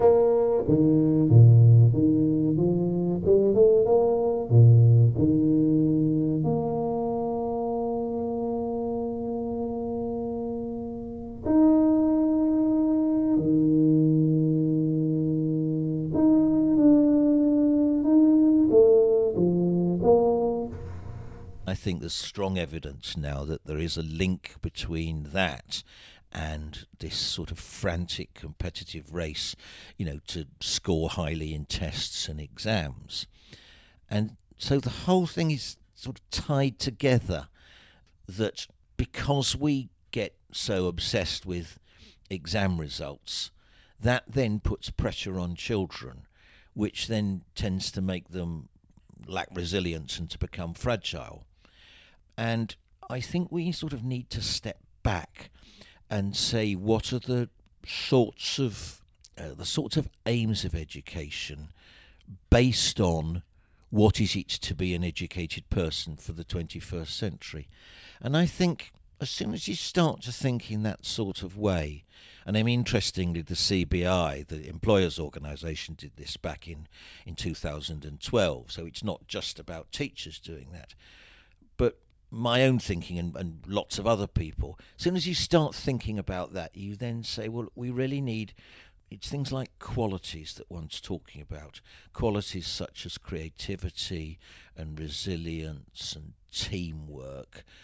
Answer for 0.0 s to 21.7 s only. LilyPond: \new Staff \with { instrumentName = "tuba" } { \time 4/4 \tempo 4 = 93 ais4 dis4 ais,4 dis4 | f4 g8 a8 ais4 ais,4 | dis2 ais2~ | ais1~ |
ais4.~ ais16 dis'2~ dis'16~ | dis'8. dis2.~ dis16~ | dis4 dis'4 d'2 | dis'4 a4 f4 ais4 | }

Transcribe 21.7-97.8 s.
I think there's strong evidence now that there is a link between that and this sort of frantic competitive race, you know, to score highly in tests and exams. And so the whole thing is sort of tied together that because we get so obsessed with exam results, that then puts pressure on children, which then tends to make them lack resilience and to become fragile. And I think we sort of need to step back and say what are the sorts of uh, the sorts of aims of education based on what is it to be an educated person for the 21st century. And I think as soon as you start to think in that sort of way, and I mean, interestingly, the CBI, the employers' organisation, did this back in, in 2012, so it's not just about teachers doing that. But my own thinking and, and lots of other people, as soon as you start thinking about that, you then say, well, we really need it's things like qualities that one's talking about. Qualities such as creativity and resilience and teamwork.